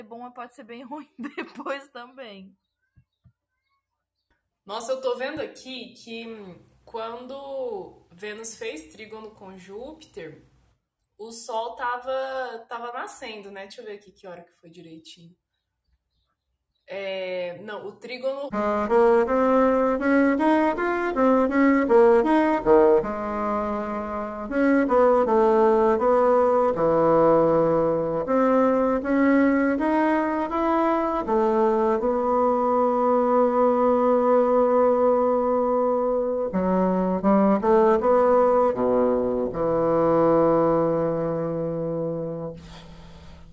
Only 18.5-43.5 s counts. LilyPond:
\new Staff \with { instrumentName = "bassoon" } { \time 4/4 \tempo 4 = 80 gis8 ais8 c'4 cis'8 dis'8 f'8 c'8 | cis'8 ais8 dis'8 dis8 gis2 | cis'8 b8 a4 b4 e4~ | e4 c'4 cis'4 dis'4 |
e'4 a4 b2~ | b1 | fis4 g8 a8 b4 b,4 | e1 | }